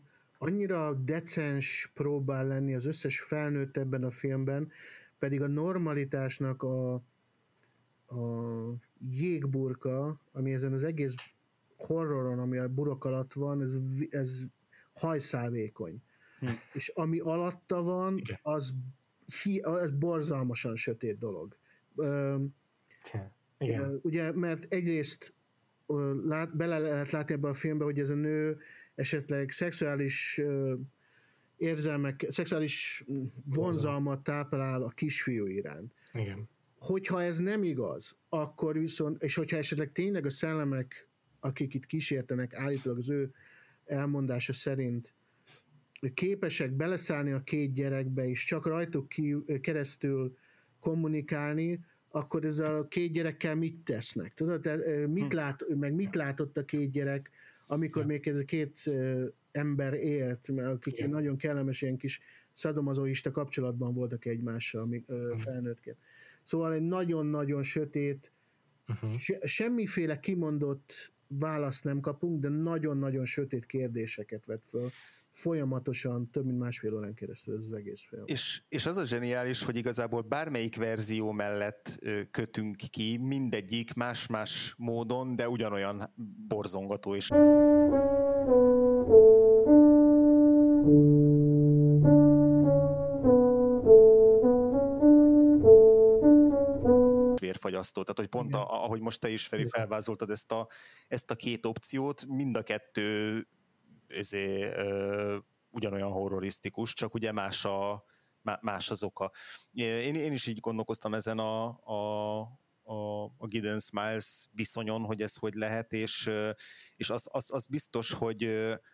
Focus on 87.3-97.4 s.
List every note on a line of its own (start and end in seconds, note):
87.31 87.90 D4
87.90 88.46 C#4
88.46 89.06 B3
89.09 89.66 A3
89.66 90.83 D4
90.83 92.02 D3
92.04 92.63 D4
92.63 93.22 C#4
93.23 93.83 B3
93.85 94.42 A3
94.42 94.72 B3
94.72 95.00 C#4
95.00 95.59 D4
95.63 96.21 A3
96.21 96.49 D4
96.49 96.79 C#4
96.84 97.38 B3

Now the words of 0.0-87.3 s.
annyira decens próbál lenni az összes felnőtt ebben a filmben, pedig a normalitásnak a, a jégburka, ami ezen az egész horroron, ami a burok alatt van, ez, ez hajszálvékony. Hm. És ami alatta van, az, az borzalmasan sötét dolog. Igen. Ugye, mert egyrészt lát, bele lehet látni ebbe a filmbe, hogy ez a nő esetleg szexuális érzelmek, szexuális vonzalmat táplál a kisfiú iránt. Igen. Hogyha ez nem igaz, akkor viszont, és hogyha esetleg tényleg a szellemek, akik itt kísértenek, állítólag az ő elmondása szerint képesek beleszállni a két gyerekbe, és csak rajtuk ki, keresztül kommunikálni, akkor ez a két gyerekkel mit tesznek? Tudod, mit hm. lát, meg mit látott a két gyerek, amikor ja. még ez a két ember élt, akik ja. nagyon kellemes ilyen kis szadomazoista kapcsolatban voltak egymással uh-huh. felnőttként. Szóval egy nagyon-nagyon sötét, uh-huh. se, semmiféle kimondott választ nem kapunk, de nagyon-nagyon sötét kérdéseket vet föl folyamatosan több mint másfél órán keresztül ez az egész film. És, és az a zseniális, hogy igazából bármelyik verzió mellett kötünk ki, mindegyik más-más módon, de ugyanolyan borzongató és